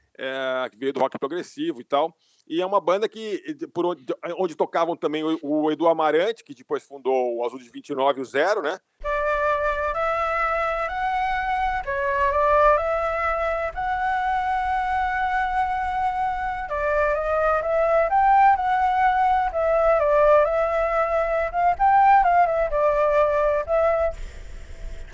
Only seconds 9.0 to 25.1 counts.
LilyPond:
\new Staff \with { instrumentName = "flute" } { \time 4/4 \tempo 4 = 127 d''2 e''2 | fis''2 cis''4 d''4 | e''2 fis''2~ | fis''1~ |
fis''16 d''4 dis''4 e''4 g''8.~ | g''16 fis''2 e''4 d''8.~ | d''16 e''2~ e''16 f''8 g''4 | f''8 e''8 d''2 e''4 | }